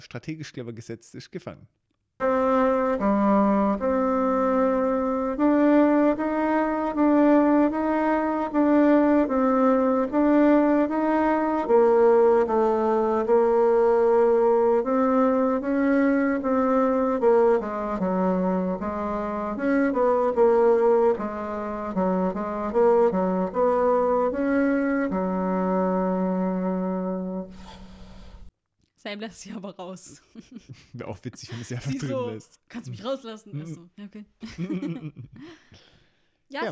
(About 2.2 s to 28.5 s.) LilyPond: \new Staff \with { instrumentName = "bassoon" } { \time 4/4 \tempo 4 = 76 c'4 g4 c'2 | d'4 dis'4 d'4 dis'4 | d'4 c'4 d'4 dis'4 | ais4 a4 ais2 |
c'4 cis'4 c'4 ais8 gis8 | fis4 gis4 cis'8 b8 ais4 | gis4 fis8 gis8 ais8 fis8 b4 | cis'4 fis2. | }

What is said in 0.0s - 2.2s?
strategisch clever gesetzt ist, gefangen.